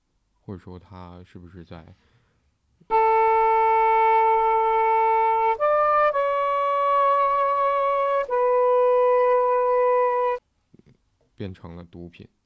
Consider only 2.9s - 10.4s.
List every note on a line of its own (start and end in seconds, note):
2.90 5.56 A4
5.58 6.11 D5
6.11 8.26 C#5
8.28 10.39 B4